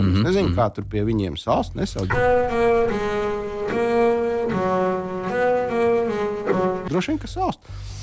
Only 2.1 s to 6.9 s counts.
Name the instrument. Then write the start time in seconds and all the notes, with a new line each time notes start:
double bass
2.12 B3
2.49 A#3
2.90 G#3
3.71 A#3
4.52 F#3
5.30 B3
5.69 A#3
6.08 G#3
6.51 F#3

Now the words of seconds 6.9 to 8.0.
Droši vien, ka saust.